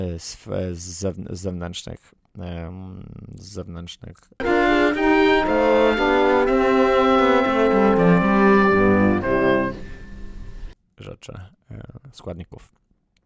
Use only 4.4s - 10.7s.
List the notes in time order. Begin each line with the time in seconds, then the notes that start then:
4.40 F4 A#4 F5
4.47 D4
4.68 G#4
4.93 D#4 G4 G5
5.45 A3 C5 F5
5.93 B3 D4 G4
6.45 C4 E5
7.18 B3
7.46 A3 A4
7.71 G3
7.97 F3 D5
8.21 G3 G4
8.71 G2 B3
9.00 F4
9.21 C3 G3 E4 C5